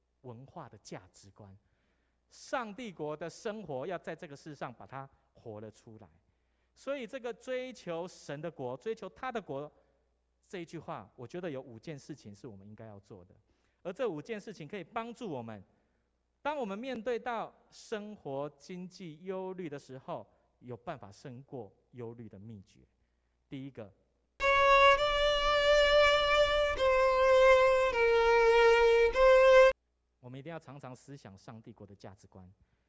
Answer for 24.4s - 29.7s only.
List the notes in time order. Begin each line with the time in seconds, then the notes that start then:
24.40 C#5
24.97 D5
26.77 C5
27.92 A#4
29.13 C5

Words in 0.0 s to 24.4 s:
文化的价值观，上帝国的生活要在这个世上把它活了出来。所以，这个追求神的国，追求他的国这一句话，我觉得有五件事情是我们应该要做的。而这五件事情可以帮助我们，当我们面对到生活经济忧虑的时候，有办法胜过忧虑的秘诀。第一个，